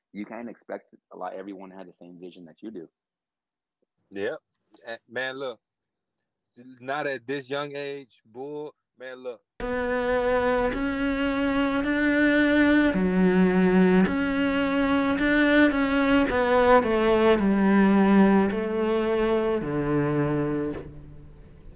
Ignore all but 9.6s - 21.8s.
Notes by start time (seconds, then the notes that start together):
9.60 B3
10.73 C#4
11.84 D4
12.93 F#3
14.06 C#4
15.18 D4
15.71 C#4
16.30 B3
16.83 A3
17.38 G3
18.50 A3
19.61 D3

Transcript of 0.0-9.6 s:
you can't expect a lot, everyone had the same vision that you do. Yep. Man, look, not at this young age, bull, man, look,